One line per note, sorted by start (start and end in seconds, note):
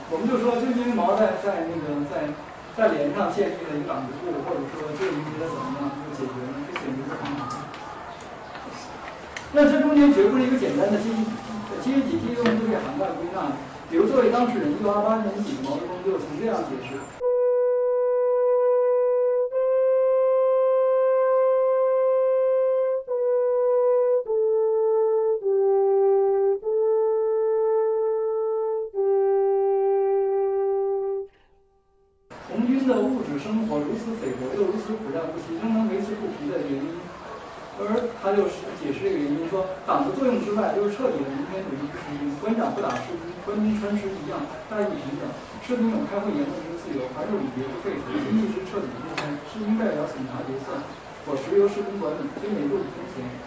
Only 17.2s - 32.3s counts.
17.20 19.51 B4
19.51 23.04 C5
23.07 24.25 B4
24.25 25.41 A4
25.41 26.59 G4
26.62 28.93 A4
28.93 31.29 G4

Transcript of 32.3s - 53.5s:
红军的物质生活如此菲薄，又如此苦战不息，仍能维持不疲的原因。而他就是解释这个原因，说党的作用之外，就是彻底的民权主义不行。官长不打士兵，官兵穿师一样，待遇平等。士兵有开会言论之自由，凡有礼节不废除，经济是彻底的公开。士兵代表警察决策，伙食由士兵管理，虽每路不分钱，